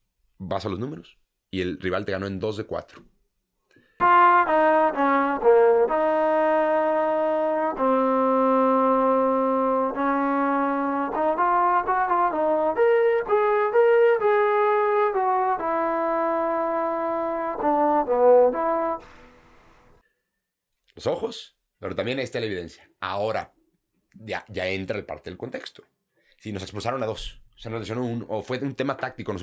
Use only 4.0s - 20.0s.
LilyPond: \new Staff \with { instrumentName = "trombone" } { \time 4/4 \tempo 4 = 128 f'4 dis'4 cis'4 ais4 | dis'1 | c'1~ | c'8. cis'2~ cis'8 dis'8 f'16~ |
f'8. fis'8 f'8 dis'4 ais'4 gis'16~ | gis'8. ais'4 gis'2 fis'16~ | fis'8. e'2.~ e'16~ | e'4 d'4 b4 e'4 | }